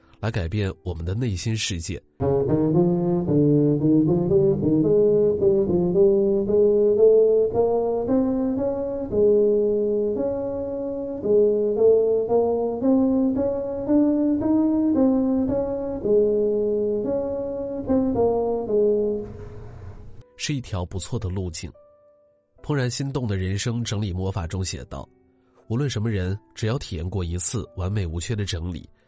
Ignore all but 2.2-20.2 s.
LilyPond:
\new Staff \with { instrumentName = "tuba" } { \time 4/4 \tempo 4 = 113 cis8 dis8 f4 d4 dis8 f8 | g8 dis8 gis4 g8 f8 g4 | gis4 a4 ais4 c'4 | cis'4 gis2 cis'4~ |
cis'4 gis4 a4 ais4 | c'4 cis'4 d'4 dis'4 | c'4 cis'4 gis2 | cis'4. c'8 ais4 gis4 | }